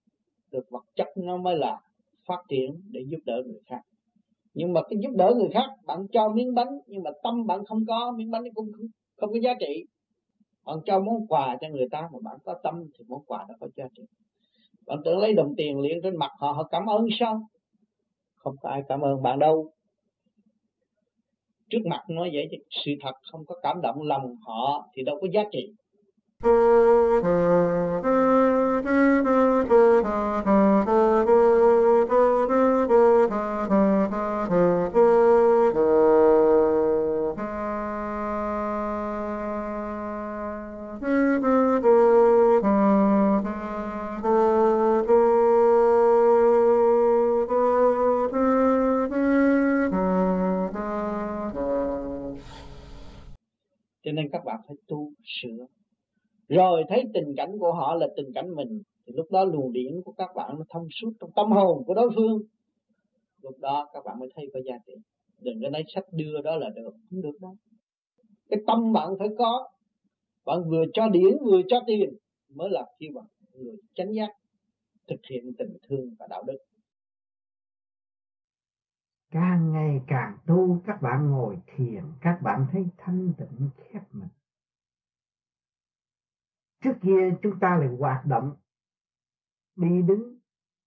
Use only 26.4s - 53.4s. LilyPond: \new Staff \with { instrumentName = "bassoon" } { \time 4/4 \tempo 4 = 74 ais4 f4 c'4 cis'8 c'8 | ais8 gis8 g8 a8 ais4 b8 c'8 | ais8 gis8 g8 gis8 f8 ais4 dis8~ | dis4. gis2~ gis8~ |
gis2 cis'8 c'8 ais4 | g4 gis4 a4 ais4~ | ais2 b4 c'4 | cis'4 fis4 gis4 cis4 | }